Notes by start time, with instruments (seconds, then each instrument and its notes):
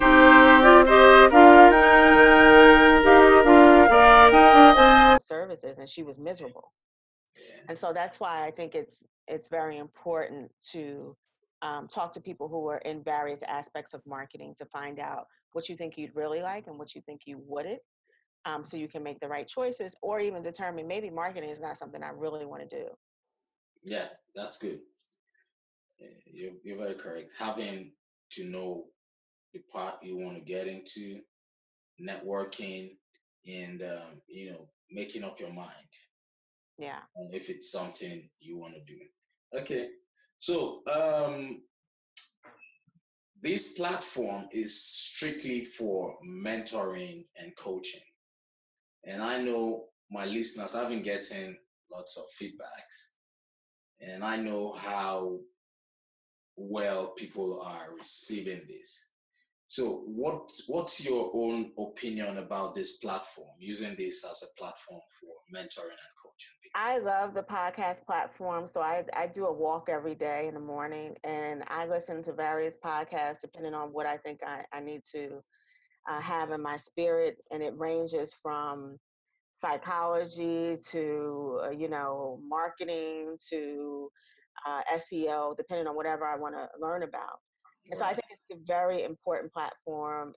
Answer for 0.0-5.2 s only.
0.00 bassoon C4, clarinet D#4, oboe G4, flute C5
0.62 clarinet F4, flute D5
0.85 clarinet G4, oboe C5, flute D#5
1.30 bassoon D4, clarinet F4, oboe A#4, flute F5
1.70 bassoon D#4, flute G5
1.76 clarinet D#4
2.14 bassoon D#3
3.03 bassoon D#4, clarinet G4, flute F5
3.22 flute D#5
3.44 bassoon D4, clarinet F4, flute F5
3.88 bassoon A#3, clarinet A#4, oboe D5
4.30 bassoon D#4, oboe D#5, flute G5
4.53 bassoon D4
4.74 bassoon C4, clarinet C5, flute G#5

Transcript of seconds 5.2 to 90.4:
services, and she was miserable. Yeah. And so that's why I think it's it's very important to um, talk to people who are in various aspects of marketing to find out what you think you'd really like and what you think you wouldn't, um, so you can make the right choices, or even determine maybe marketing is not something I really want to do. Yeah, that's good. You're, you're very correct. Having to know the part you want to get into, networking, and um, you know, making up your mind Yeah. if it's something you want to do. Okay, so um, this platform is strictly for mentoring and coaching, and I know my listeners have been getting lots of feedbacks, and I know how well people are receiving this. So what what's your own opinion about this platform, using this as a platform for mentoring and coaching people? I love the podcast platform. So I, I do a walk every day in the morning and I listen to various podcasts depending on what I think I, I need to uh, have in my spirit. And it ranges from psychology to, uh, you know, marketing to uh, SEO, depending on whatever I want to learn about. And so I think it's a very important platform.